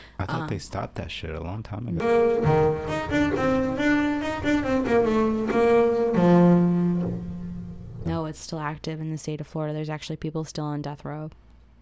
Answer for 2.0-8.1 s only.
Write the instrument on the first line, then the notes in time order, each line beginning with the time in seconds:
double bass
2.00 A#3
2.44 D#3
2.88 D#4
3.10 D4
3.36 C4
3.78 D4
4.21 D#4
4.43 D4
4.63 C4
4.86 A#3
5.05 A3
5.51 A#3
6.15 F3